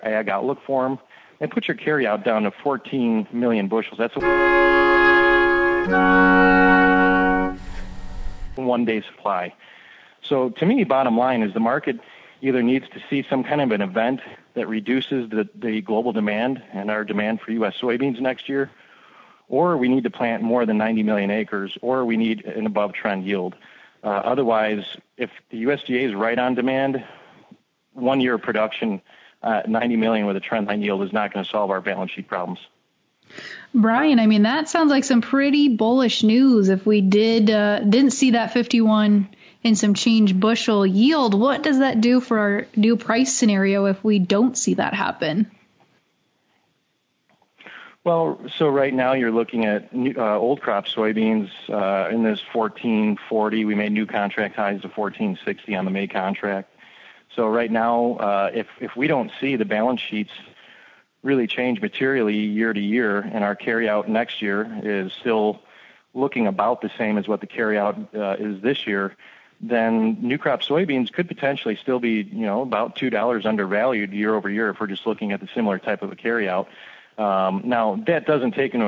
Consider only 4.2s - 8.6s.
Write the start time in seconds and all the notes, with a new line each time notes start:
4.20 C#3 F4 G#4 C#5
5.84 F#3 C#4 A#4
5.90 F#4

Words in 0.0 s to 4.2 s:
Ag Outlook Forum, and put your carryout down to 14 million bushels. That's a